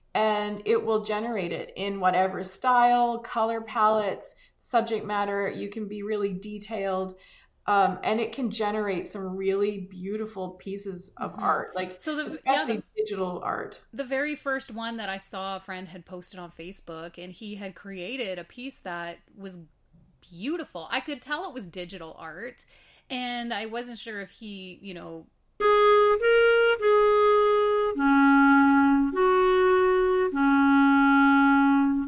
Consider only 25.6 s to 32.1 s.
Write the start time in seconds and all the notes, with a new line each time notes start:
25.60 G#4
26.19 A#4
26.79 G#4
27.95 C#4
29.12 F#4
30.31 C#4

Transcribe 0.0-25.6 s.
and it will generate it in whatever style color palettes subject matter you can be really detailed um, and it can generate some really beautiful pieces of art like Mm-hmm. So the- especially yeah, digital art the very first one that I saw a friend had posted on Facebook, and he had created a piece that was beautiful. I could tell it was digital art, and I wasn't sure if he, you know,